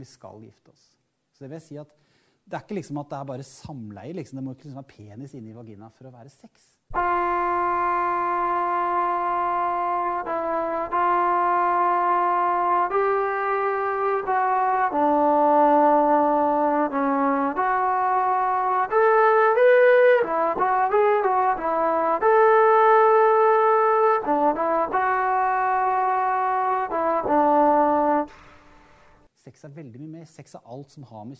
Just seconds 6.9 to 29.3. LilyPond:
\new Staff \with { instrumentName = "trombone" } { \time 4/4 \tempo 4 = 90 f'1~ | f'4 e'4 f'2~ | f'4 g'2 fis'4 | d'2. cis'4 |
fis'2 a'4 b'4 | e'8 fis'8 gis'8 fis'8 e'4 a'4~ | a'2 d'8 e'8 fis'4~ | fis'2 e'8 d'4. | }